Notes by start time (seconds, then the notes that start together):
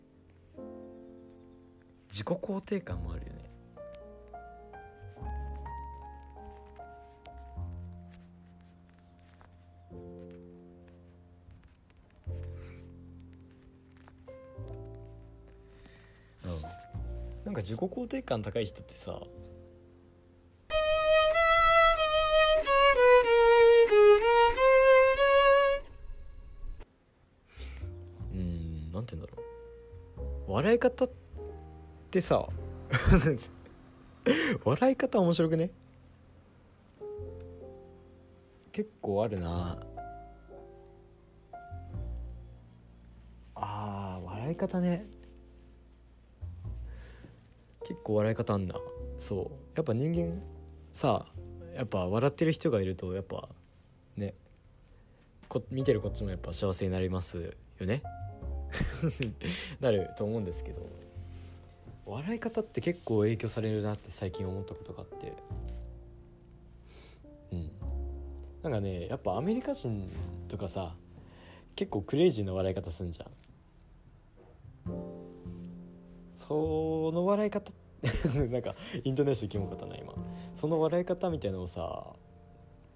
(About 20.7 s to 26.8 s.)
20.70 D#5
21.33 E5
21.96 D#5
22.65 C#5
22.95 B4
23.24 A#4
23.89 G#4
24.21 A#4
24.56 C5
25.16 C#5